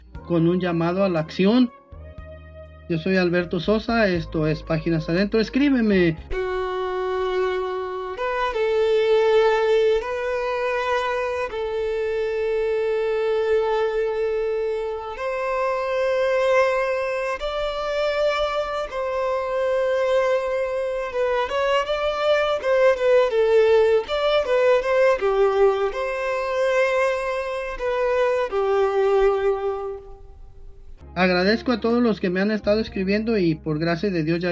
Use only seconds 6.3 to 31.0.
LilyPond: \new Staff \with { instrumentName = "violin" } { \time 4/4 \tempo 4 = 81 fis'2~ fis'8 b'8 a'4~ | a'4 b'2 a'4~ | a'1 | c''2. d''4~ |
d''4 c''2. | b'8 cis''8 d''4 c''8 b'8 a'4 | d''8 b'8 c''8 g'4 c''4.~ | c''4 b'4 g'2 | }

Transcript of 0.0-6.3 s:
con un llamado a la acción. Yo soy Alberto Sosa, esto es Páginas Adentro. Escríbeme.